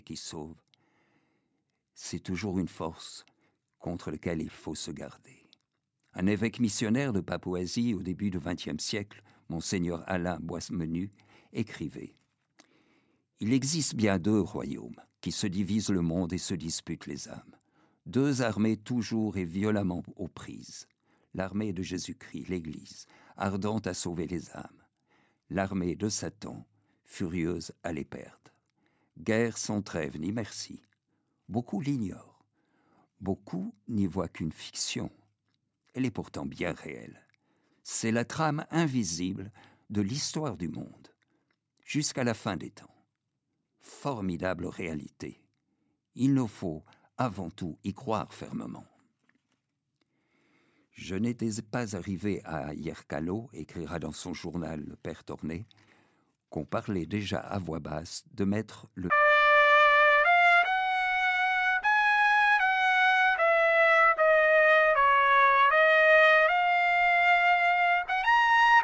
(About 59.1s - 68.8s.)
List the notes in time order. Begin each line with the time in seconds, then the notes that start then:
59.10 D5
60.24 F5
60.64 F#5
61.82 G#5
62.59 F#5
63.38 E5
64.17 D#5
64.95 C#5
65.70 D#5
66.48 F5
68.08 F#5
68.23 A#5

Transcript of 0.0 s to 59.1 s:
qui sauve, c'est toujours une force contre laquelle il faut se garder. Un évêque missionnaire de Papouasie au début du XXe siècle, monseigneur Alain Boismenu, écrivait Il existe bien deux royaumes qui se divisent le monde et se disputent les âmes. Deux armées toujours et violemment aux prises. L'armée de Jésus-Christ, l'Église, ardente à sauver les âmes. L'armée de Satan, furieuse à les perdre. Guerre sans trêve ni merci. Beaucoup l'ignorent. Beaucoup n'y voient qu'une fiction. Elle est pourtant bien réelle. C'est la trame invisible de l'histoire du monde jusqu'à la fin des temps. Formidable réalité. Il nous faut avant tout y croire fermement. Je n'étais pas arrivé à Yerkalo, écrira dans son journal le père Torné, qu'on parlait déjà à voix basse de mettre le